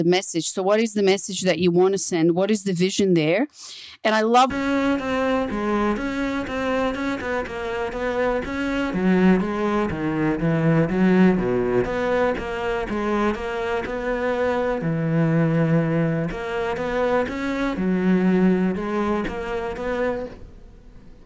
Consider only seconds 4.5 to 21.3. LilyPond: \new Staff \with { instrumentName = "cello" } { \time 4/4 \tempo 4 = 122 cis'4 c'4 gis4 cis'4 | c'4 cis'8 b8 ais4 b4 | cis'4 fis4 gis4 dis4 | e4 fis4 b,4 b4 |
ais4 gis4 ais4 b4~ | b4 e2. | ais4 b4 cis'4 fis4~ | fis4 gis4 ais4 b4 | }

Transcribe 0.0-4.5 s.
message. So, what is the message that you want to send? What is the vision there? And I love